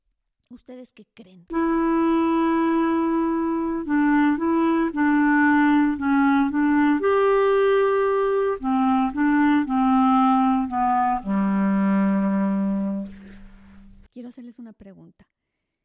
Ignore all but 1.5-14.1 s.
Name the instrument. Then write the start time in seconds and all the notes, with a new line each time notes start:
clarinet
1.50 E4
3.85 D4
4.37 E4
4.93 D4
5.97 C#4
6.50 D4
7.00 G4
8.59 C4
9.13 D4
9.65 C4
10.67 B3
11.22 G3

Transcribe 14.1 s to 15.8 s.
Quiero hacerles una pregunta.